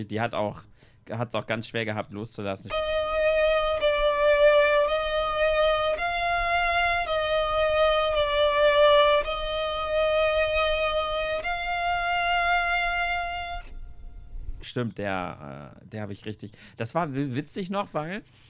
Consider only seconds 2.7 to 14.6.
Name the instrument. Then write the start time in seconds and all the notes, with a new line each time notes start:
violin
2.70 D#5
3.81 D5
4.87 D#5
5.97 F5
7.06 D#5
8.14 D5
9.24 D#5
11.42 F5